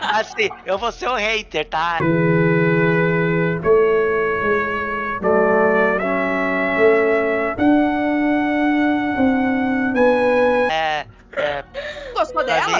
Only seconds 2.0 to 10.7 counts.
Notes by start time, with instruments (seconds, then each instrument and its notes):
2.00 tuba E3, trombone E4, trumpet B4
2.08 horn G#4
3.63 tuba A3, horn A4, trumpet C#5
4.42 tuba G#3
5.20 tuba F#3, trombone A3, trumpet D5
5.98 trombone C#4, trumpet E5
6.76 tuba A3
7.56 trombone D4, tuba D4, trumpet F#5
9.16 tuba C4
9.94 tuba B3, horn B4, trumpet G#5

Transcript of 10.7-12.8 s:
É. é Gostou dela?